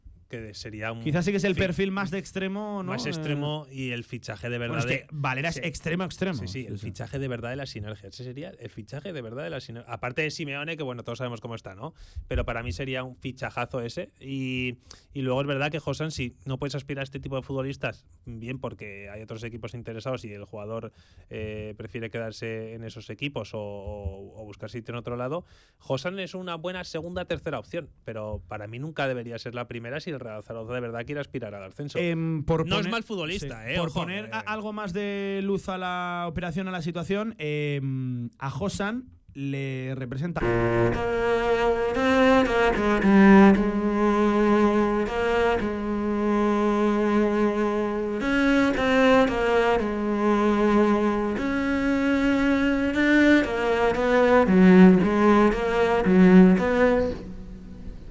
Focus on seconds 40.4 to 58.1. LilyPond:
\new Staff \with { instrumentName = "cello" } { \time 4/4 \tempo 4 = 115 ais,4 ais2 c'4 | ais8 gis8 g4 gis2~ | gis4 ais4 gis2~ | gis2. cis'4 |
c'4 ais4 gis2~ | gis4 cis'2. | d'4 ais4 b4 fis4 | gis4 ais4 fis4 b4 | }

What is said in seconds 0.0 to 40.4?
que sería un. Quizás sí que es el fi- perfil más de extremo, ¿no? Más Eh, extremo y el fichaje de verdad. Bueno, es que Valera es Sí. extremo extremo. Sí, sí, el Sí, sí. fichaje de verdad de la sinergia. Ese sería el fichaje de verdad de la sinergia. Aparte de Simeone, que bueno, todos sabemos cómo está, ¿no? Pero para mí sería un fichajazo ese. Y, y luego es verdad que Josan, si no puedes aspirar a este tipo de futbolistas, bien porque hay otros equipos interesados y el jugador eh, prefiere quedarse en esos equipos o, o- o buscar sitio en otro lado, Josan es una buena segunda, tercera opción. Pero para mí nunca debería ser la primera si Zaragoza de verdad quiere aspirar al ascenso. Em, por no es mal futbolista, sí, ¿eh? Por Ojo, poner eh. algo más de luz a la operación, a la situación, em, a Josan le representa